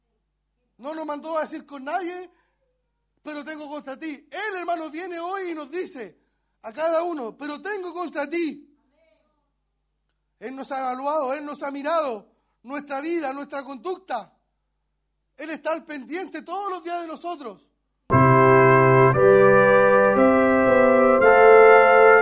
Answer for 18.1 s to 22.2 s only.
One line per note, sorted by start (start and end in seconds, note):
18.10 19.13 C3
18.10 19.14 E4
18.10 19.13 G4
18.10 19.13 C5
19.13 20.15 G3
19.13 21.21 G4
19.13 20.16 B4
19.13 20.16 D5
20.15 20.67 C4
20.15 22.22 C5
20.15 21.20 E5
20.67 21.19 B3
21.20 22.22 A3
21.20 22.22 A4
21.20 22.22 F5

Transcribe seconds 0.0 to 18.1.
No nos mandó a decir con nadie, pero tengo contra ti. Él, hermano, viene hoy y nos dice a cada uno, pero tengo contra ti. Él nos ha evaluado, Él nos ha mirado nuestra vida, nuestra conducta. Él está al pendiente todos los días de nosotros.